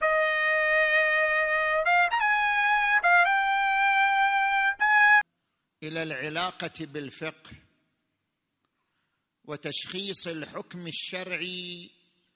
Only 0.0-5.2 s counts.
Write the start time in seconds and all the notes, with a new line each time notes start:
0.01 D#5
1.85 F5
2.10 A#5
2.20 G#5
3.02 F5
3.25 G5
4.79 G#5